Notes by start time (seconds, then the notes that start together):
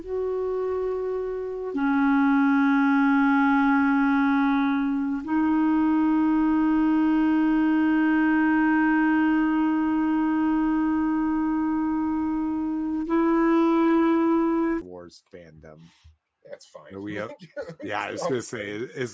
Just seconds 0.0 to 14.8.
0.00 F#4
1.74 C#4
5.23 D#4
13.06 E4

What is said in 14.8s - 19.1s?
Wars fandom. That's fine. Are we up? Yeah, I was gonna say, is, is